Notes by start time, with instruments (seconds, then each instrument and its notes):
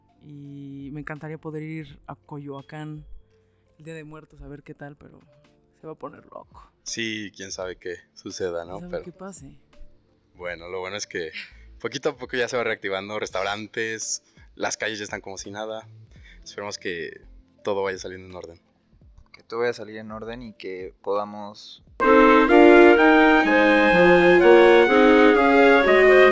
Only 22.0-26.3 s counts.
22.00 bassoon C4, viola D#4, clarinet A4, trumpet C5
22.47 bassoon D4, viola F4, clarinet A#4, trumpet F5
22.96 bassoon D#4, viola D#4, trumpet G5
23.44 bassoon G#3, clarinet C5, trumpet G#5
23.91 bassoon F3, viola F4
24.40 bassoon A#3, clarinet C#5, trumpet F#5
24.86 bassoon C4, viola D#4, clarinet G#4
25.33 bassoon C#4, viola G#4, trumpet F5
25.57 clarinet C#5
25.83 bassoon G#3, viola F#4, trumpet D#5
26.08 clarinet C5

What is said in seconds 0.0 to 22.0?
y me encantaría poder ir a Coyoacán el Día de Muertos a ver qué tal, pero se va a poner loco. Sí, quién sabe qué suceda, ¿no? ¿Sabe Pero qué pase? Bueno, lo bueno es que poquito a poco ya se va reactivando restaurantes, las calles ya están como si nada. Esperemos que todo vaya saliendo en orden. Que todo vaya a salir en orden y que podamos